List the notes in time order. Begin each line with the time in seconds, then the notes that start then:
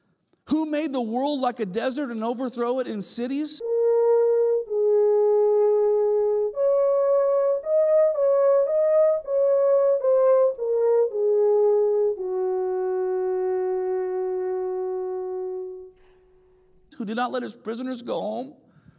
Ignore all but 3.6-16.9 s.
3.60 A#4
4.67 G#4
6.53 C#5
7.63 D#5
8.15 C#5
8.66 D#5
9.24 C#5
10.00 C5
10.58 A#4
11.10 G#4
12.16 F#4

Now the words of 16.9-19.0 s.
Who did not let his prisoners go home?